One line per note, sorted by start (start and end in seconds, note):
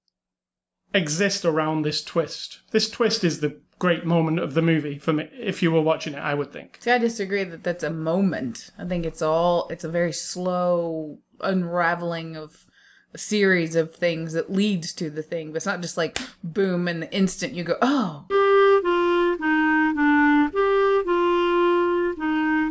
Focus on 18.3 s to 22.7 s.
18.30 18.82 G4
18.82 19.37 F4
19.39 19.93 D#4
19.93 20.48 D4
20.52 21.04 G4
21.04 22.14 F4
22.16 22.71 D#4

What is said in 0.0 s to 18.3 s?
exist around this twist. This twist is the great moment of the movie for me. If you were watching it, I would think. See, I disagree that that's a moment. I think it's all, it's a very slow unraveling of a series of things that leads to the thing. But it's not just like boom and the instant you go, oh.